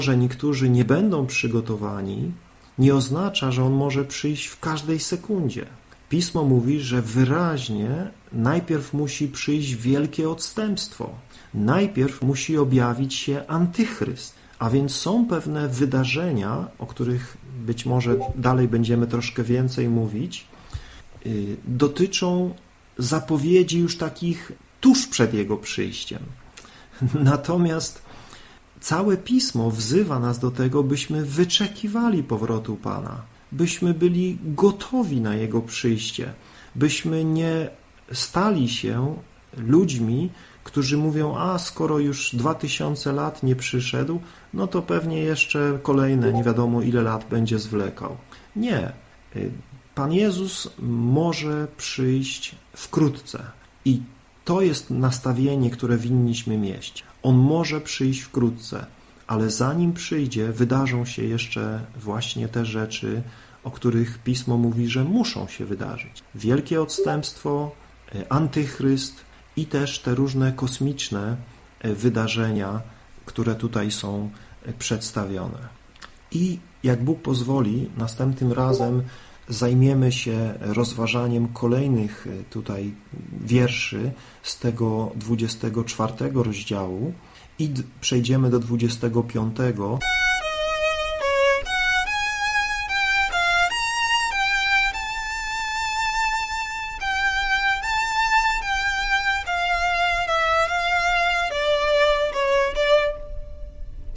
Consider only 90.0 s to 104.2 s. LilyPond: \new Staff \with { instrumentName = "violin" } { \time 4/4 \tempo 4 = 146 fis''4 dis''2 cis''4 | fis''4 gis''2 g''4 | f''4 ais''4. g''4. | a''1~ |
a''4 g''2 a''4~ | a''4 g''2 f''4~ | f''4 e''4 f''2 | d''2 cis''4 d''4 | }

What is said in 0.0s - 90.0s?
że niektórzy nie będą przygotowani, nie oznacza, że On może przyjść w każdej sekundzie. Pismo mówi, że wyraźnie najpierw musi przyjść wielkie odstępstwo. Najpierw musi objawić się antychryst. A więc są pewne wydarzenia, o których być może dalej będziemy troszkę więcej mówić, y, dotyczą zapowiedzi już takich tuż przed Jego przyjściem. Natomiast całe Pismo wzywa nas do tego, byśmy wyczekiwali powrotu Pana, byśmy byli gotowi na Jego przyjście, byśmy nie stali się ludźmi, którzy mówią, a skoro już dwa tysiące lat nie przyszedł, no to pewnie jeszcze kolejne nie wiadomo ile lat będzie zwlekał. Nie. Pan Jezus może przyjść wkrótce i to jest nastawienie, które winniśmy mieć. On może przyjść wkrótce, ale zanim przyjdzie, wydarzą się jeszcze właśnie te rzeczy, o których Pismo mówi, że muszą się wydarzyć. Wielkie odstępstwo, e, antychryst i też te różne kosmiczne e, wydarzenia, które tutaj są e, przedstawione. I jak Bóg pozwoli, następnym razem zajmiemy się rozważaniem kolejnych e, tutaj wierszy z tego 24 rozdziału i przejdziemy do 25,